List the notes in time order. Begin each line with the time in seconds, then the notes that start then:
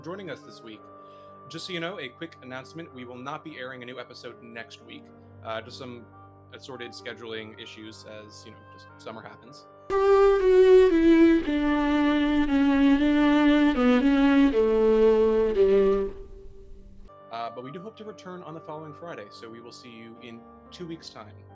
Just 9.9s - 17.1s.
9.90 G4
10.39 F#4
10.90 E4
11.46 D4
12.48 C#4
12.99 D4
13.75 B3
14.00 C#4
14.52 A3
15.55 G3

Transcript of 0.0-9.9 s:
joining us this week. Just so you know, a quick announcement: we will not be airing a new episode next week. Uh, just some assorted scheduling issues, as you know, just summer happens.